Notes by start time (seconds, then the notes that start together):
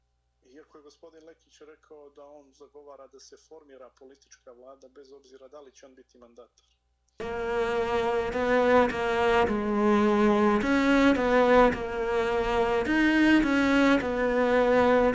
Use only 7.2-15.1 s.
7.20 A#3
8.33 B3
8.90 A#3
9.47 G#3
10.62 C#4
11.15 B3
11.73 A#3
12.86 D#4
13.43 C#4
14.00 B3